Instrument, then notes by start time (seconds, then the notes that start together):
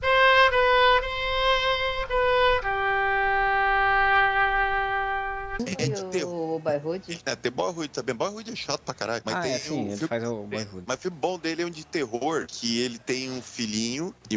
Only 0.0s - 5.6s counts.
oboe
0.02 C5
0.51 B4
1.01 C5
2.09 B4
2.62 G4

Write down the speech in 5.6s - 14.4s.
isso? É de terror. o Boyhood? É, tem Boyhood também. Boyhood é chato pra caralho. Mas ah, tem é sim, um ele filme- faz o Boyhood. Mas o filme bom dele é um de terror, que ele tem um filhinho e